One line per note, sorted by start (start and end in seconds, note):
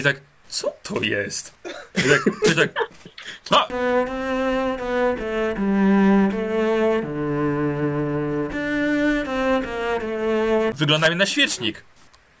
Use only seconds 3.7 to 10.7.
3.70 4.07 B3
4.07 4.78 C4
4.78 5.15 B3
5.18 5.56 A3
5.56 6.30 G3
6.31 7.02 A3
7.02 8.50 D3
8.51 9.25 D4
9.25 9.62 C4
9.64 10.00 A#3
10.00 10.72 A3